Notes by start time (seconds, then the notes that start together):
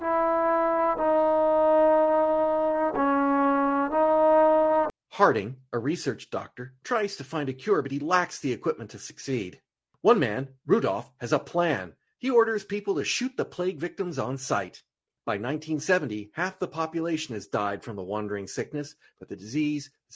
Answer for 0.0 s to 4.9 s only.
0.00 E4
0.97 D#4
2.95 C#4
3.90 D#4